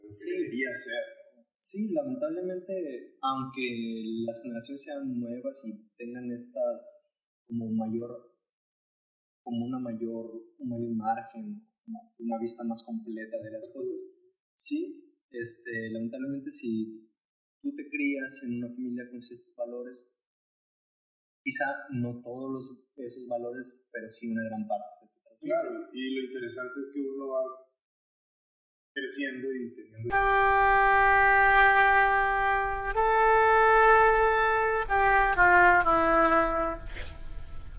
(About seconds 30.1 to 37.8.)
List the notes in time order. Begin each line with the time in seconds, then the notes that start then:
30.10 G4
32.94 A4
34.88 G4
35.36 F4
35.84 E4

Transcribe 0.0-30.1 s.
lo que debería ser. Sí, lamentablemente, aunque las generaciones sean nuevas y tengan estas como mayor, como una mayor, un mayor margen, una vista más completa de las cosas, sí, este, lamentablemente si tú te crías en una familia con ciertos valores, quizá no todos los, esos valores, pero sí una gran parte se te transmite. Claro, y lo interesante es que uno va creciendo y teniendo